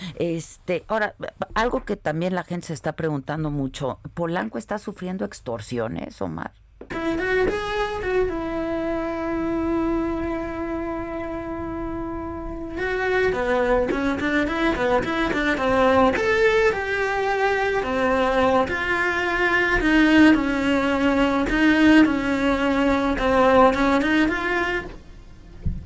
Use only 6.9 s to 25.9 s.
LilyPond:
\new Staff \with { instrumentName = "cello" } { \time 4/4 \tempo 4 = 107 e'8 fis'8 gis'4 fis'8 e'4.~ | e'1~ | e'2~ e'8 fis'4 b8~ | b8 cis'8 d'8 e'8 b8 e'8 d'8 c'8~ |
c'8 a'4 g'2 c'8~ | c'4 f'2 dis'4 | cis'2 dis'4 cis'4~ | cis'4 c'4 cis'8 dis'8 f'4 | }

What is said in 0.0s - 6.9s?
Este, ahora, algo que también la gente se está preguntando mucho, ¿Polanco está sufriendo extorsiones, Omar?